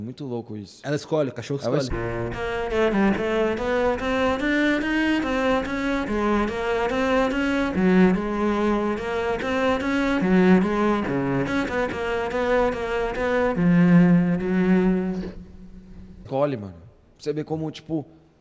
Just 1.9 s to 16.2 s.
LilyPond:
\new Staff \with { instrumentName = "cello" } { \time 4/4 \tempo 4 = 144 ais,4 ais4 a8 g8 a4 | b4 c'4 d'4 dis'4 | c'4 cis'4 gis4 ais4 | c'4 cis'4 fis4 gis4~ |
gis4 ais4 c'4 cis'4 | fis4 gis4 cis4 cis'8 b8 | ais4 b4 ais4 b4 | f2 fis2 | }